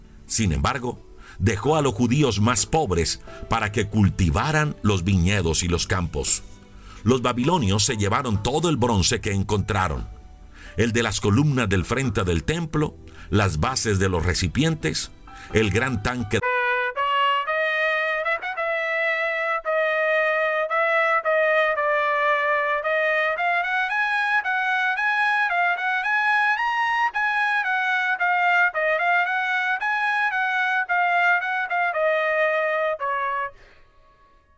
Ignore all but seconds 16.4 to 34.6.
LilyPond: \new Staff \with { instrumentName = "trumpet" } { \time 4/4 \tempo 4 = 112 b'4 cis''4 dis''4. e''16 fis''16 | e''2 dis''2 | e''4 dis''4 d''2 | dis''4 f''8 fis''8 gis''4 fis''4 |
gis''4 f''8 fis''8 gis''4 ais''4 | gis''4 fis''4 f''4 dis''8 f''8 | fis''4 gis''4 fis''4 f''4 | fis''8 f''8 dis''2 cis''4 | }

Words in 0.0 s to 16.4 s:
Sin embargo, dejó a los judíos más pobres para que cultivaran los viñedos y los campos. Los babilonios se llevaron todo el bronce que encontraron, el de las columnas del frente del templo, las bases de los recipientes, el gran tanque